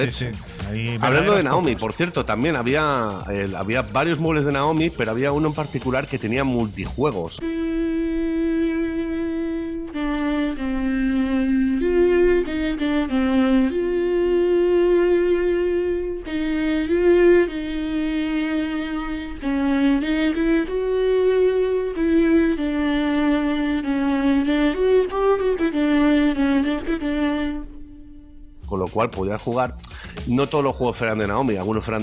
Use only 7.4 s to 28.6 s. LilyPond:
\new Staff \with { instrumentName = "viola" } { \time 4/4 \tempo 4 = 95 e'1 | d'4 c'2 f'4 | dis'8 d'8 c'4 f'2~ | f'2 dis'4 f'4 |
dis'2. cis'4 | dis'8 e'8 fis'2 e'4 | d'2 cis'4 d'8 fis'8 | g'8 fis'16 e'16 d'4 cis'8 d'16 e'16 d'4 | }